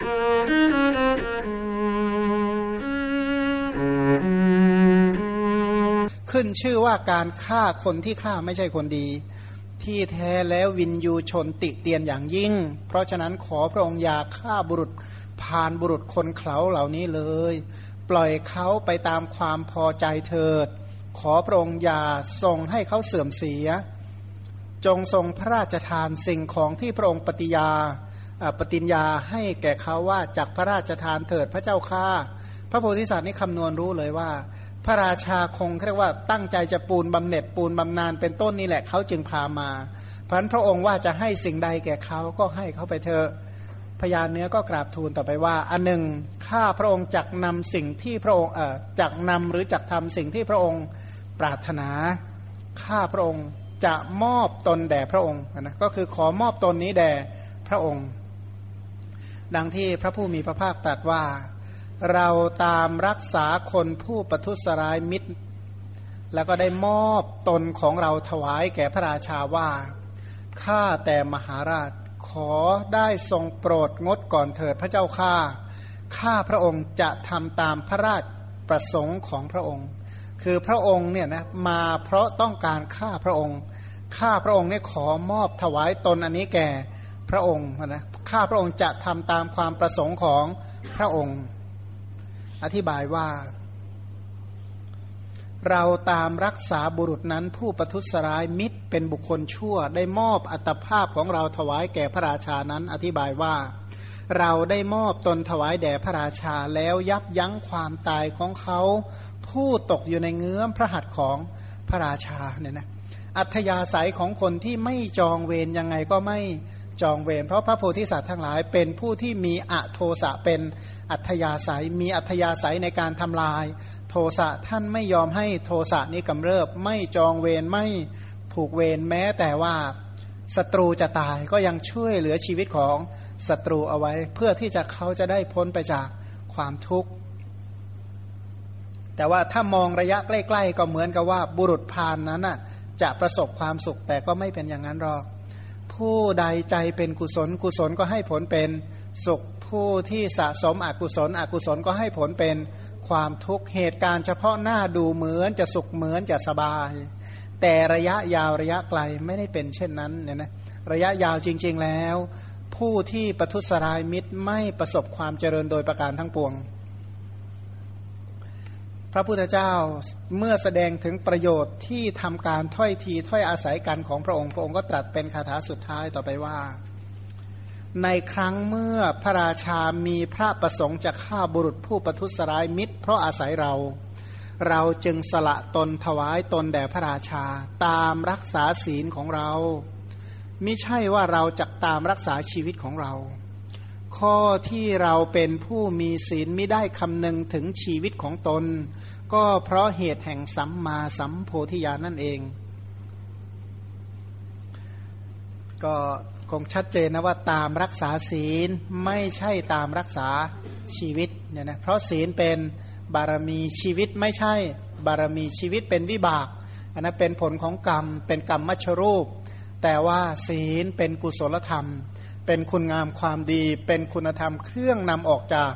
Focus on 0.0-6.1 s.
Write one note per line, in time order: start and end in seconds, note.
0.02 0.47 A#3
0.47 0.70 D#4
0.70 0.93 C#4
0.93 1.17 C4
1.20 1.43 A#3
1.43 2.80 G#3
2.80 3.74 C#4
3.75 4.20 C#3
4.20 5.14 F#3
5.16 6.08 G#3